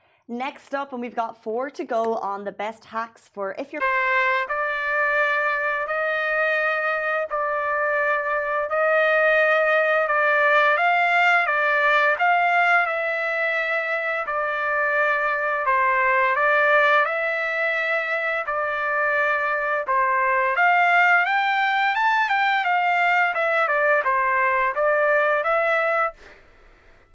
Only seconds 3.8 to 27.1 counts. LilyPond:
\new Staff \with { instrumentName = "trumpet" } { \time 4/4 \tempo 4 = 86 c''4 d''2 dis''4~ | dis''4 d''2 dis''4~ | dis''4 d''4 f''4 d''4 | f''4 e''2 d''4~ |
d''4 c''4 d''4 e''4~ | e''4 d''2 c''4 | f''4 g''4 a''8 g''8 f''4 | e''8 d''8 c''4 d''4 e''4 | }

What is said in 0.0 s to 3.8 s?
Next up, and we've got four to go on the best hacks for if you're